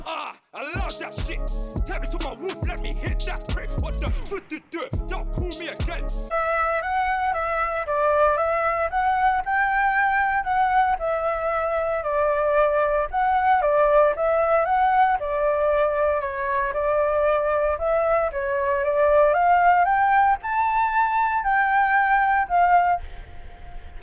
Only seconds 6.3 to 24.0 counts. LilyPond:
\new Staff \with { instrumentName = "flute" } { \time 4/4 \tempo 4 = 115 e''4 fis''4 e''4 d''4 | e''4 fis''4 g''2 | fis''4 e''2 d''4~ | d''4 fis''4 d''4 e''4 |
fis''4 d''2 cis''4 | d''2 e''4 cis''4 | d''4 f''4 g''4 a''4~ | a''4 g''2 f''4 | }